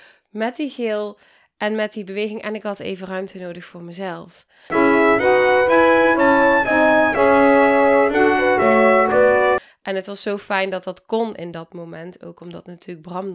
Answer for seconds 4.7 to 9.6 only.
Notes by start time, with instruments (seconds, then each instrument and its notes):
4.70 double bass C#4, saxophone E4, horn G#4, trumpet E5
5.18 double bass D#4, saxophone F#4, horn B4, trumpet F#5
5.64 saxophone E4, double bass E4, trumpet G#5
6.15 double bass C#4, horn C#5, trumpet A5
6.65 double bass C4, saxophone D#4, horn D#5, trumpet G#5
7.14 double bass C#4, saxophone G#4, horn C#5, trumpet E5
8.09 double bass D4, saxophone F#4, horn A4, trumpet F#5
8.38 horn B4
8.58 double bass A3, horn C#5, trumpet E5
9.10 double bass B3, horn B4, trumpet D5